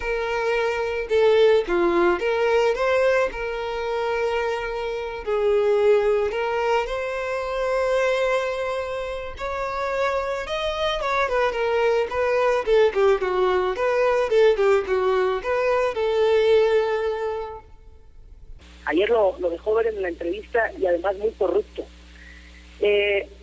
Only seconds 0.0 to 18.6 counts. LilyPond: \new Staff \with { instrumentName = "violin" } { \time 4/4 \tempo 4 = 109 ais'2 a'4 f'4 | ais'4 c''4 ais'2~ | ais'4. gis'2 ais'8~ | ais'8 c''2.~ c''8~ |
c''4 cis''2 dis''4 | cis''8 b'8 ais'4 b'4 a'8 g'8 | fis'4 b'4 a'8 g'8 fis'4 | b'4 a'2. | }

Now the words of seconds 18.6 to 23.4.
Ayer lo, lo dejó ver en la entrevista y además muy corrupto. Eh,